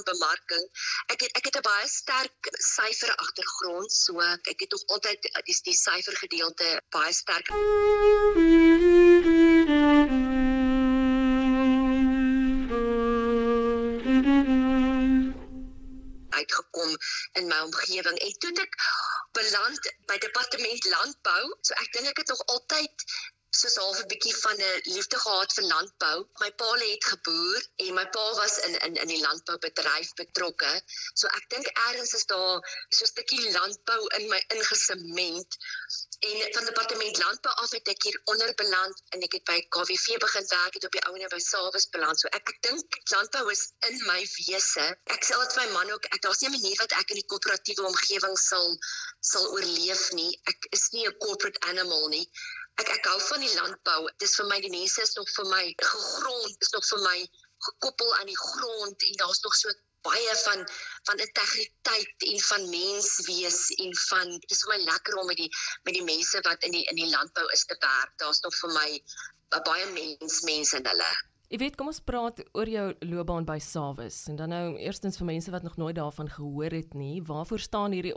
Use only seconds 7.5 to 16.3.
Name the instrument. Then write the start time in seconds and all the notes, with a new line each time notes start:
viola
7.50 G#4
8.35 E4
8.79 F4
9.24 E4
9.66 D4
10.07 C4
12.69 A#3
14.05 C4
14.24 C#4
14.44 C4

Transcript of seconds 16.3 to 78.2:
uitgekom in my omgewing. En toe ek beland by departement landbou, so ek dink ek het nog altyd soos half 'n bietjie van 'n liefde gehad vir landbou. My pa het geboer en my pa was in in in die landboubedryf betrokke. So ek dink eers is daar so 'n stukkie landbou in my ingesement. En van departement landbou af het ek hier onder beland en ek het by KWV begin werk het op die ouene by Salwes beland. So ek ek dink landbou is in my wese. Ek sê dit vir my man ook, ek daar's nie 'n manier wat ek in die koöperatiewe omgewing sal sal oorleef nie. Ek is nie 'n corporate animal nie ek ek hou van die landbou. Dit is vir my die mense is nog vir my gegrond, is nog vir my gekoppel aan die grond en daar's nog so baie van van integriteit en van menswees en van dis vir my lekker om met die met die mense wat in die in die landbou is te werk. Daar's nog vir my baie mens mense in hulle. Ek weet kom ons praat oor jou loopbaan by Sawis en dan nou eerstens vir mense wat nog nooit daarvan gehoor het nie, waarvoor staan hierdie